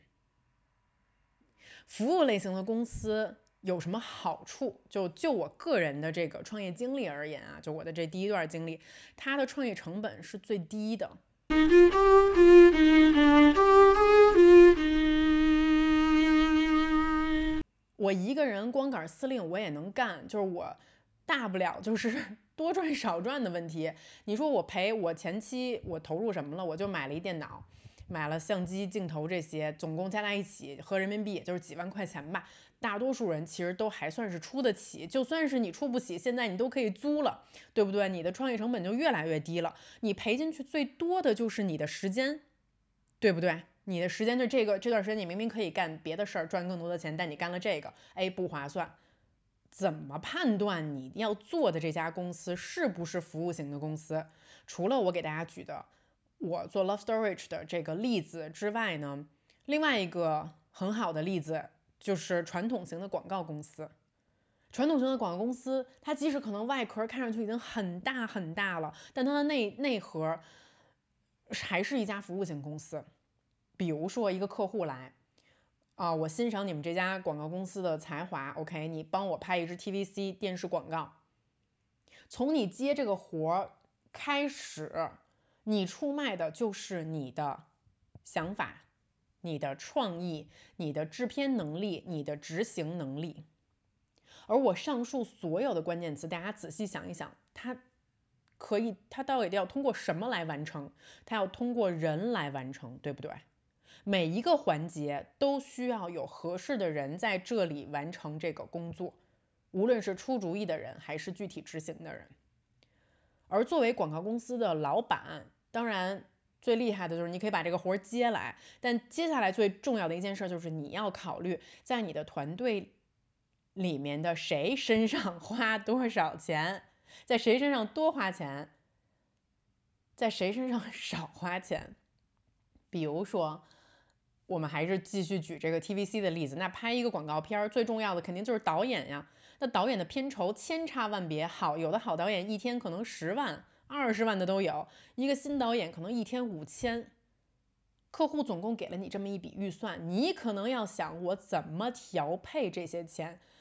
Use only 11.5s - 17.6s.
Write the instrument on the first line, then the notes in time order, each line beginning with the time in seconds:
viola
11.50 D#4
11.69 F4
11.92 G4
12.35 F4
12.72 D#4
13.14 D4
13.55 G4
13.95 G#4
14.35 F4
14.76 D#4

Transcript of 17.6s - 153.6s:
我一个人光杆司令我也能干，就是我大不了就是。多赚少赚的问题，你说我赔我前期我投入什么了？我就买了一电脑，买了相机、镜头这些，总共加在一起合人民币也就是几万块钱吧。大多数人其实都还算是出得起，就算是你出不起，现在你都可以租了，对不对？你的创业成本就越来越低了。你赔进去最多的就是你的时间，对不对？你的时间就这个这段时间，你明明可以干别的事儿赚更多的钱，但你干了这个，哎，不划算。怎么判断你要做的这家公司是不是服务型的公司？除了我给大家举的 我做 Love Storage 的这个例子之外呢，另外一个很好的例子就是传统型的广告公司。传统型的广告公司，它即使可能外壳看上去已经很大很大了，但它的内内核还是一家服务型公司。比如说一个客户来。啊，我欣赏你们这家广告公司的才华。OK，你帮我拍一支 TVC 电视广告。从你接这个活儿开始，你出卖的就是你的想法、你的创意、你的制片能力、你的执行能力。而我上述所有的关键词，大家仔细想一想，它可以，它到底要通过什么来完成？它要通过人来完成，对不对？每一个环节都需要有合适的人在这里完成这个工作，无论是出主意的人还是具体执行的人。而作为广告公司的老板，当然最厉害的就是你可以把这个活儿接来，但接下来最重要的一件事就是你要考虑在你的团队里面的谁身上花多少钱，在谁身上多花钱，在谁身上少花钱。比如说。我们还是继续举这个 TVC 的例子。那拍一个广告片儿，最重要的肯定就是导演呀。那导演的片酬千差万别，好有的好导演一天可能十万、二十万的都有。一个新导演可能一天五千。客户总共给了你这么一笔预算，你可能要想我怎么调配这些钱，